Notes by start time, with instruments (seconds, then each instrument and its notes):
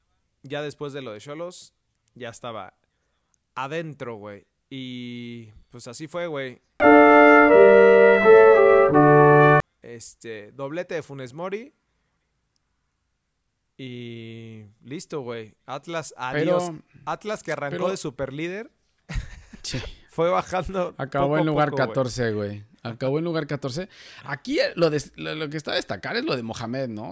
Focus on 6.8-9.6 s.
6.80 tuba D4, trombone A4, horn D5, trumpet F5
7.49 tuba G3, trombone A#4, trumpet E5
8.22 tuba A3, trombone A4, horn C#5
8.55 trombone G4
8.89 tuba D3, trombone F#4, horn A4, trumpet D5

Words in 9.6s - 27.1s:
Este, doblete de Funes Mori. Y listo, güey. Atlas, adiós. Atlas que arrancó de super líder. fue bajando. Acabó en lugar 14, güey. Acabó en lugar 14. Aquí lo, lo, que está a destacar es lo de Mohamed, ¿no?